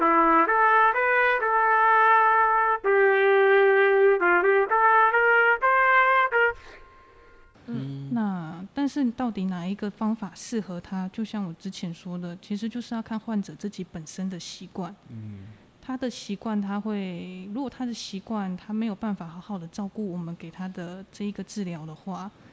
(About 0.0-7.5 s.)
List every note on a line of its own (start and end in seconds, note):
0.00 0.47 E4
0.47 0.93 A4
0.94 1.40 B4
1.41 2.80 A4
2.84 4.20 G4
4.20 4.43 F4
4.43 4.66 G4
4.70 5.12 A4
5.12 5.58 A#4
5.62 6.31 C5
6.31 6.55 A#4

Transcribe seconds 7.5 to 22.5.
嗯，那但是到底哪一个方法适合他？就像我之前说的，其实就是要看患者自己本身的习惯。嗯，他的习惯他会，如果他的习惯他没有办法好好的照顾我们给他的这一个治疗的话，